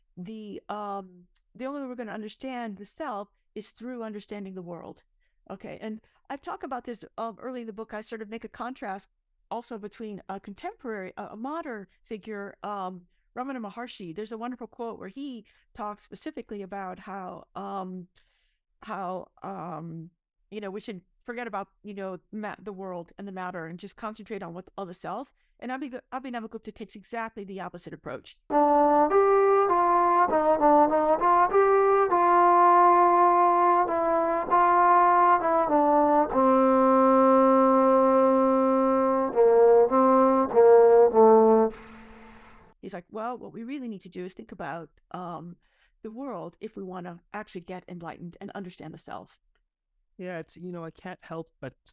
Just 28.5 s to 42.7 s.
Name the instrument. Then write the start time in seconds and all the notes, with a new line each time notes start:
trombone
28.50 D4
29.09 G4
29.69 F4
30.29 D#4
30.59 D4
30.88 D#4
31.19 F4
31.50 G4
32.09 F4
33.87 E4
34.50 F4
35.40 E4
35.68 D4
36.32 C4
39.32 A#3
39.88 C4
40.52 A#3
41.11 A3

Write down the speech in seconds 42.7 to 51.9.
He's like, well, what we really need to do is think about um, the world if we want to actually get enlightened and understand the self. Yeah, it's you know I can't help but